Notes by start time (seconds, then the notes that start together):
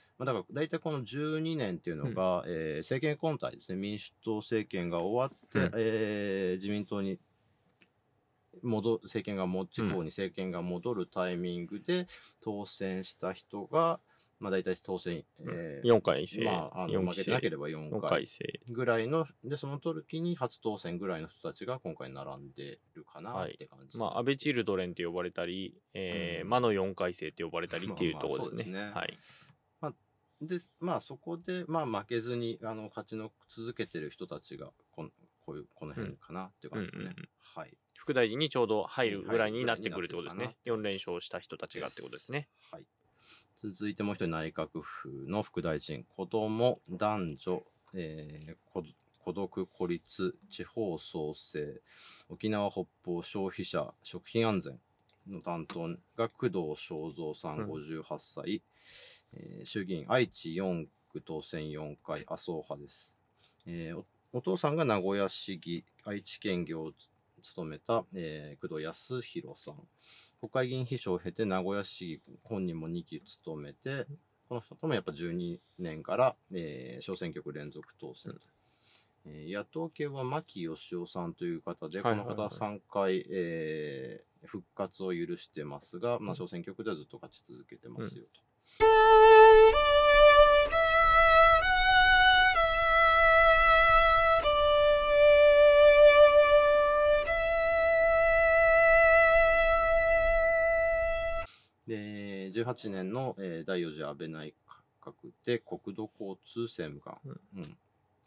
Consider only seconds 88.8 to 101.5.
88.80 A4
89.72 D5
90.71 E5
91.61 F#5
92.55 E5
94.42 D5
97.26 E5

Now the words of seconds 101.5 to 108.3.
で、18年の、えー第4次安倍内 閣で国土交通政務官、うん